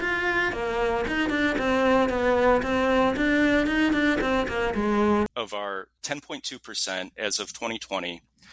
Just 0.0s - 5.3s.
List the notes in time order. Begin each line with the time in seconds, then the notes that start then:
0.00 F4
0.52 A#3
1.07 D#4
1.29 D4
1.58 C4
2.09 B3
2.62 C4
3.16 D4
3.66 D#4
3.92 D4
4.20 C4
4.47 A#3
4.74 G#3